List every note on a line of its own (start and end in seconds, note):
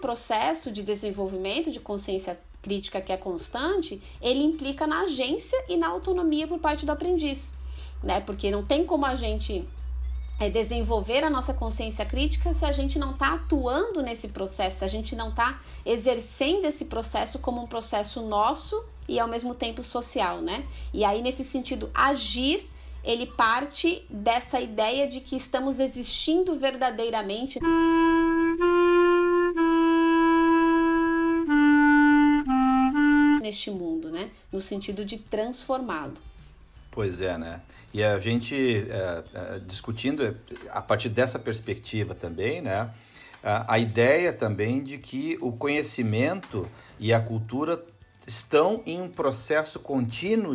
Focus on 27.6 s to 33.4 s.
27.61 28.58 E4
28.58 29.54 F4
29.54 31.46 E4
31.46 32.43 D4
32.45 32.91 C4
32.91 33.40 D4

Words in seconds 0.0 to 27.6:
processo de desenvolvimento de consciência crítica que é constante, ele implica na agência e na autonomia por parte do aprendiz, né? Porque não tem como a gente é desenvolver a nossa consciência crítica se a gente não está atuando nesse processo, se a gente não está exercendo esse processo como um processo nosso e ao mesmo tempo social, né? E aí, nesse sentido, agir ele parte dessa ideia de que estamos existindo verdadeiramente